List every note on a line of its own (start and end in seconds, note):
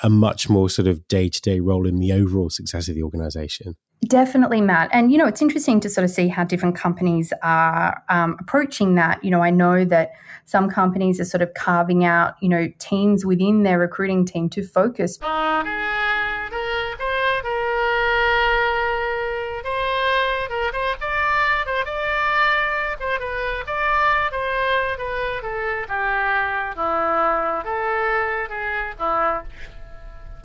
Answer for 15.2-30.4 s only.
15.22 15.64 D#4
15.64 16.51 G#4
16.51 16.95 A#4
16.99 17.43 C5
17.43 19.63 A#4
19.63 20.49 C5
20.49 20.72 A#4
20.73 20.95 C5
21.00 21.65 D5
21.65 21.85 C5
21.85 22.96 D5
23.00 23.19 C5
23.19 23.63 B4
23.66 24.31 D5
24.31 24.98 C5
24.98 25.42 B4
25.42 25.86 A4
25.88 26.75 G4
26.75 27.64 E4
27.64 28.49 A4
28.49 28.93 G#4
28.98 29.43 E4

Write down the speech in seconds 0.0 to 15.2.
a much more sort of day to day role in the overall success of the organization? Definitely, Matt. And, you know, it's interesting to sort of see how different companies are um, approaching that. You know, I know that some companies are sort of carving out, you know, teams within their recruiting team to focus